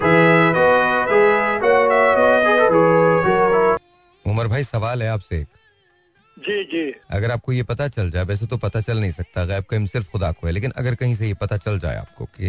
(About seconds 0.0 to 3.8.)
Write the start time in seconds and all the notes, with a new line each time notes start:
0.00 E3 G#4 B4 E5
0.53 B3 F#4 D#5
1.06 G#3 G#4 E5
1.60 A#3 F#4 C#5 F#5
1.89 E5
2.15 B3 D#5
2.44 G#4 B4
2.58 A4
2.68 E3 G#4 C#5
3.23 F#3 F#4 A#4
3.52 E4